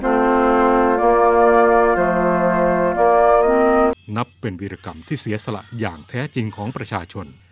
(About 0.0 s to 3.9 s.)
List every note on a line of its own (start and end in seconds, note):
0.00 1.00 A3
0.00 0.97 C4
0.00 3.93 F4
0.00 0.97 C5
0.97 1.95 A#3
0.97 1.96 A#3
0.97 1.95 D5
1.95 2.94 F3
1.95 2.95 A3
1.95 2.94 C5
2.95 3.44 A#3
2.95 3.93 A#3
2.95 3.41 D5
3.41 3.93 C4
3.41 3.90 D#5